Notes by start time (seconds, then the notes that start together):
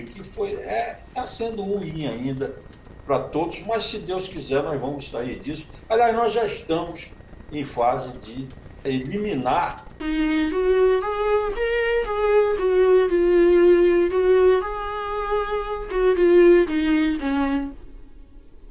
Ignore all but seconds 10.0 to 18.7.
10.00 D#4
10.51 F#4
11.01 G#4
11.56 A#4
12.05 G#4
12.58 F#4
13.09 F4
14.10 F#4
14.61 G#4
15.90 F#4
16.15 F4
16.67 D#4
17.19 C#4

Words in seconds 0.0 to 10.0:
que foi está é, tá sendo ruim ainda para todos, mas se Deus quiser nós vamos sair disso. Aliás, nós já estamos em fase de eliminar,